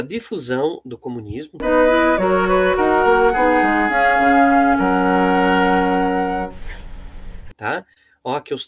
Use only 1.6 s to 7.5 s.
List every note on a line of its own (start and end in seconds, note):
1.60 2.17 B3
1.60 1.88 D#4
1.60 2.19 B4
1.60 2.17 D#5
1.88 2.17 E4
2.17 2.75 F#3
2.17 3.32 F#4
2.17 2.48 A#4
2.17 2.75 C#5
2.48 2.76 B4
2.75 3.05 D#4
2.75 3.32 A#4
2.75 3.90 F#5
3.05 3.34 A#3
3.32 3.62 B3
3.32 3.89 D#4
3.32 4.76 G#4
3.62 3.89 G#3
3.89 4.18 C#4
3.89 6.49 C#4
3.89 4.76 F5
4.19 4.76 C#3
4.78 6.52 F#3
4.78 6.51 A#4
4.78 6.52 F#5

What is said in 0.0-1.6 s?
difusão do comunismo,